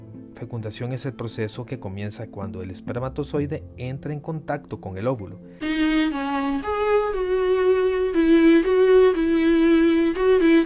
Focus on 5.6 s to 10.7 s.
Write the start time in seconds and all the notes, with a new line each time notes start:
5.62 D#4
6.11 C#4
6.63 G#4
7.13 F#4
8.13 E4
8.63 F#4
9.14 E4
10.15 F#4
10.40 E4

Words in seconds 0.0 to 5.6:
Fecundación es el proceso que comienza cuando el espermatozoide entra en contacto con el óvulo